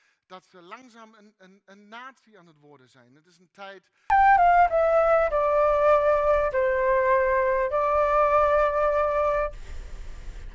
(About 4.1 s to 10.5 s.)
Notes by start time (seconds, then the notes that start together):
4.10 G5
4.37 F5
4.69 E5
5.30 D5
6.52 C5
7.70 D5